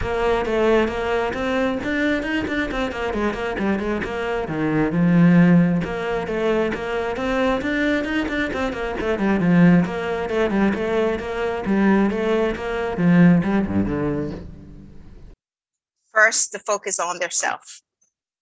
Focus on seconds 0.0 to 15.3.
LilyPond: \new Staff \with { instrumentName = "cello" } { \time 4/4 \tempo 4 = 134 ais4 a4 ais4 c'4 | d'4 dis'8 d'8 c'8 ais8 gis8 ais8 | g8 gis8 ais4 dis4 f4~ | f4 ais4 a4 ais4 |
c'4 d'4 dis'8 d'8 c'8 ais8 | a8 g8 f4 ais4 a8 g8 | a4 ais4 g4 a4 | ais4 f4 g8 g,8 d4 | }